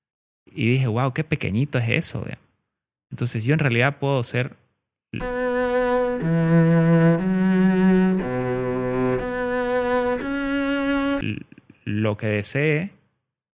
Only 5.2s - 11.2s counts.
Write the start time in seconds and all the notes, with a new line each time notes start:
5.20 B3
6.21 E3
7.19 F#3
8.21 B2
9.19 B3
10.20 C#4